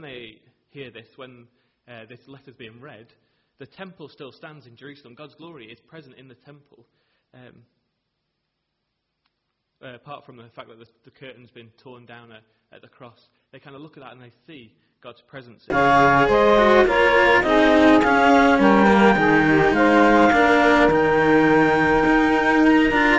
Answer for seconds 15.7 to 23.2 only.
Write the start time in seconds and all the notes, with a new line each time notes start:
15.70 C#3 G#4 C#5 F5
16.28 G#3 C5 D#5
16.57 F#4
16.85 A#3 F4 A#4 C#5
17.41 C4 D#4 G#4 D#5
18.02 C#4 F5
18.58 G3 A#4 G5
18.86 A#3
19.15 D#3 D#4 G#4
19.46 G4
19.72 G#3 C5 F5
20.31 A#3 D4 A#4
20.87 D#3 D#4 G5
22.05 D#4
22.66 A#5
22.91 D4 F4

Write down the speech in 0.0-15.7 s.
they hear this, when uh, this letter's being read, the temple still stands in Jerusalem. God's glory is present in the temple. Um, uh, apart from the fact that the, the, curtain's been torn down at, at the cross, they kind of look at that and they see God's presence